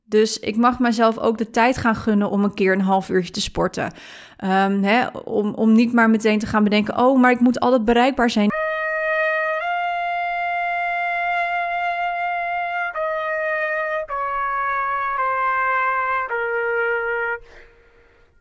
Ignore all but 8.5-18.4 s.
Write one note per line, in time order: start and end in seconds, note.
8.50 9.60 D#5
9.60 12.93 F5
12.94 14.05 D#5
14.09 15.18 C#5
15.18 16.29 C5
16.29 17.40 A#4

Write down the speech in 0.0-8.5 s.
Dus ik mag mezelf ook de tijd gaan gunnen om een keer een half uurtje te sporten. Um, hè, om, om niet maar meteen te gaan bedenken: oh, maar ik moet altijd bereikbaar zijn.